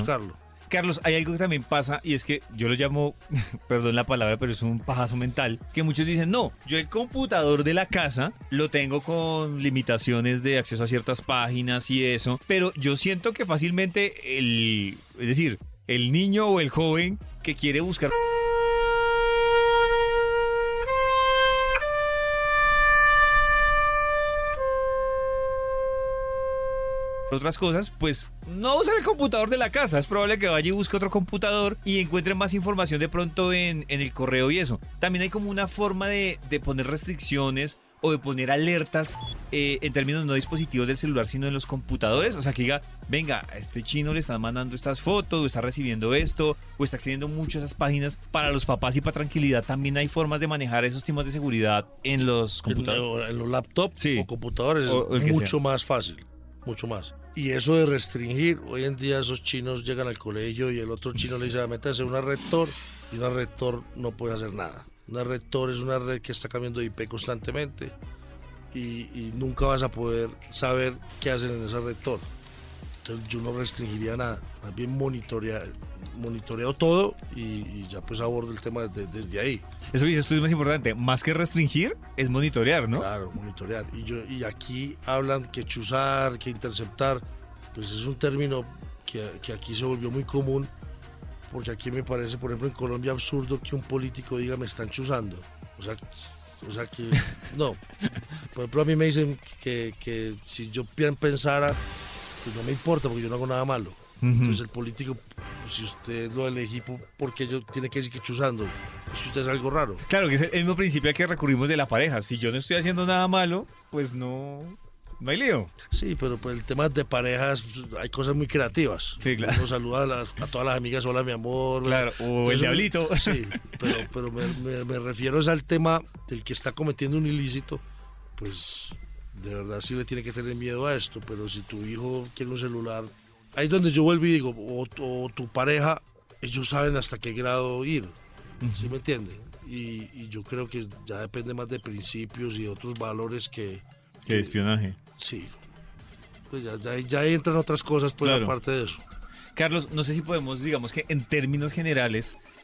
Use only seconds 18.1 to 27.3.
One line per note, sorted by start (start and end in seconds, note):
18.10 20.86 A#4
20.86 21.78 C5
21.80 24.57 D5
24.57 27.31 C5